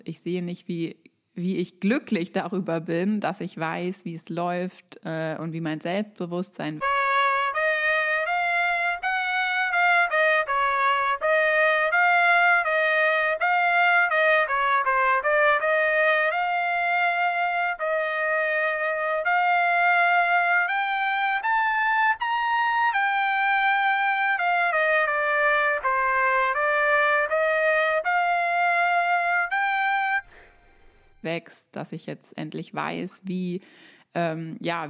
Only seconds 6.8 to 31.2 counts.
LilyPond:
\new Staff \with { instrumentName = "trumpet" } { \time 4/4 \tempo 4 = 82 cis''4 dis''4 f''4 fis''4 | f''8 dis''8 cis''4 dis''4 f''4 | dis''4 f''4 dis''8 cis''8 c''8 d''8 | dis''4 f''2 dis''4~ |
dis''4 f''2 g''4 | a''4 ais''4 g''2 | f''8 dis''8 d''4 c''4 d''4 | dis''4 f''2 g''4 | }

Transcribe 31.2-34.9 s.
wächst, dass ich jetzt endlich weiß, wie, ähm, ja,